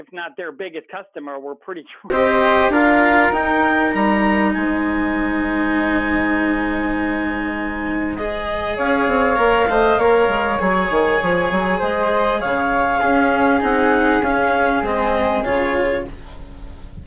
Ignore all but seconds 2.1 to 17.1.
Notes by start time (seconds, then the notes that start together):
2.10 C4 G4 C5 D#5
2.69 D4 F4 A#4 F5
3.31 D#4 G5
3.92 G3 A#5
4.52 G#3 C5 G#5
8.15 G#4 D#5
8.76 C#4 C#5 F5
9.07 C4
9.36 A#3 A#4
9.68 A3 C5 D#5
9.97 A#3 A#4 C#5
10.28 G#3
10.58 F#3 G#4 G#5
10.90 D#3
11.22 F3
11.51 F#3
11.78 G#3 C5 D#5
12.40 C#3 C#5 F5
13.00 C#4 G#4
13.60 C4 D#4 F#5
14.21 C#4 F5
14.82 G#3 C4 D#5
15.44 C#3 F4 C#5